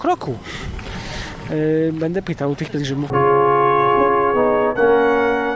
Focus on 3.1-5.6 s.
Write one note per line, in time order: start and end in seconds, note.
3.10 3.92 C#3
3.10 4.34 F4
3.10 4.75 G#4
3.10 4.75 C#5
3.96 4.33 C#4
4.33 4.75 B3
4.33 4.75 D#4
4.75 5.56 A#3
4.75 5.56 C#4
4.75 5.56 A#4
4.75 5.56 F#5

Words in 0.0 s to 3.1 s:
kroku yy, będę pytał tych pielgrzymów,